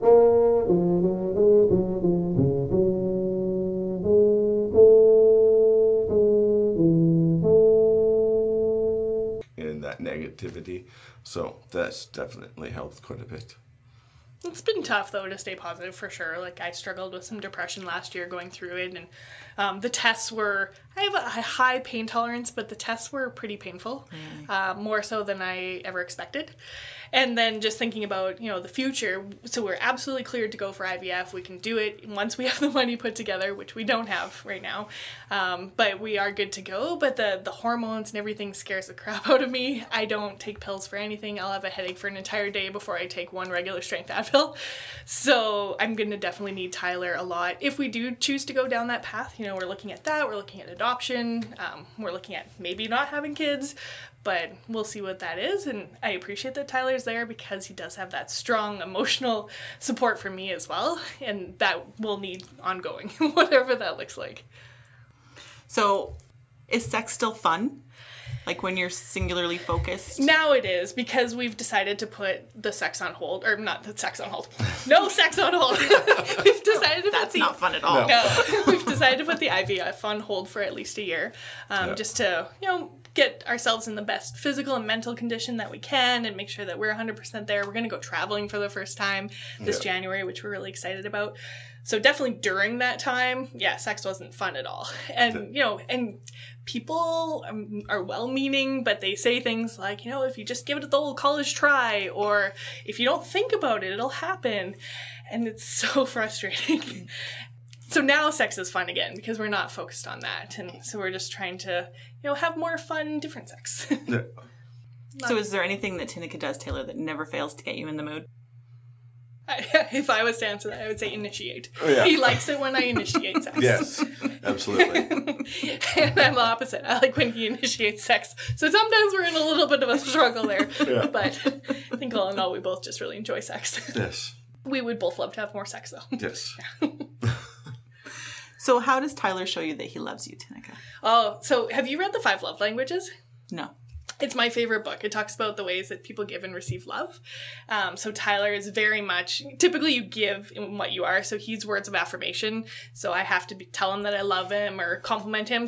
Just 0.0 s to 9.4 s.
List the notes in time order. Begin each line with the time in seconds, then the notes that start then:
0.02 A#3
0.68 F3
1.01 F#3
1.35 G#3
1.70 F#3
2.02 F3
2.36 C#3
2.70 F#3
4.03 G#3
4.73 A3
6.09 G#3
6.75 E3
7.42 A3